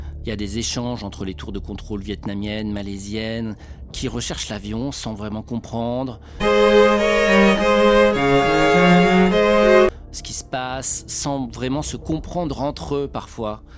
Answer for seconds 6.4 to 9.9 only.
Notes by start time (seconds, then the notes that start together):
6.40 G#3 G#4 C5 D#5
6.98 A#4 C#5
7.26 G3
7.57 G#3 G#4 C5
8.12 C#3 C#5 F5
8.44 D#3
8.73 F3
9.02 F#3
9.30 G#3 C5 D#5
9.62 F#4